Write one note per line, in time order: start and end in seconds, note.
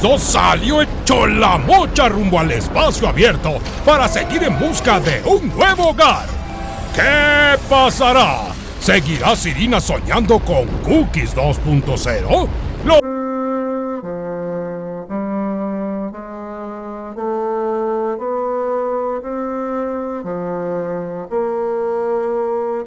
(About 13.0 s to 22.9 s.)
13.00 14.02 C4
14.02 15.05 F3
15.08 16.11 G3
16.11 17.15 G#3
17.15 18.18 A3
18.18 19.21 B3
19.22 20.23 C4
20.23 21.27 F3
21.30 22.85 A#3